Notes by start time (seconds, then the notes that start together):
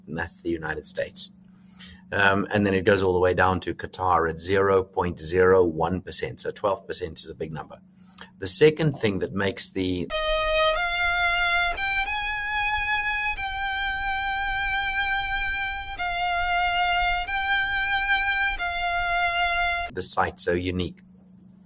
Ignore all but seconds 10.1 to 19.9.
10.10 D#5
10.76 F5
11.77 G5
12.05 G#5
13.36 G5
15.98 F5
17.27 G5
18.58 F5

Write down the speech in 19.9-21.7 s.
the site so unique